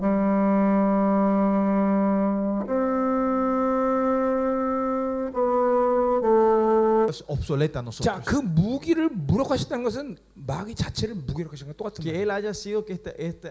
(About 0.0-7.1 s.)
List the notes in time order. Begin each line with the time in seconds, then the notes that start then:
0.00 G3
2.66 C4
5.33 B3
6.20 A3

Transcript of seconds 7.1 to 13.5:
es obsoleta a 자, nosotros. 그 무기를 무력화시켰다는 것은 마귀 자체를 무기력화시킨 것 똑같은 Que 말이에요. Él haya sido que esta, esta,